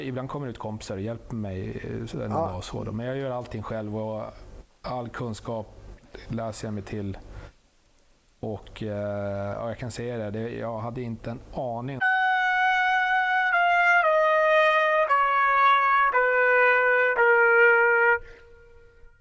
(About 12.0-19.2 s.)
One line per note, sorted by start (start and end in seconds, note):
12.00 13.52 F#5
13.52 14.02 F5
14.02 15.06 D#5
15.08 16.11 C#5
16.12 17.16 B4
17.17 18.20 A#4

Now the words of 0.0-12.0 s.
ibland kommer ut kompisar och hjälper mig eh, så en Ja. dag. Så då. Men jag gör allting själv och all kunskap läser jag mig till. Och eh, ja, jag kan säga det, jag hade inte en aning